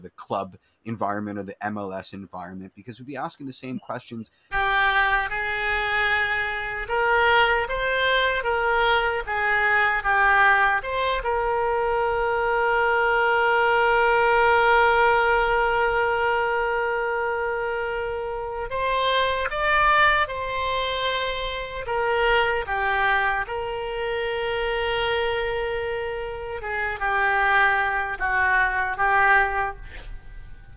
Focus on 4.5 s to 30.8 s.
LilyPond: \new Staff \with { instrumentName = "oboe" } { \time 4/4 \tempo 4 = 76 g'4 gis'2 ais'4 | c''4 ais'4 gis'4 g'4 | c''8 ais'2.~ ais'8~ | ais'1~ |
ais'2 c''4 d''4 | c''2 ais'4 g'4 | ais'1 | gis'8 g'4. fis'4 g'4 | }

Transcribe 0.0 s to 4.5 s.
the club environment or the MLS environment because we'd be asking the same questions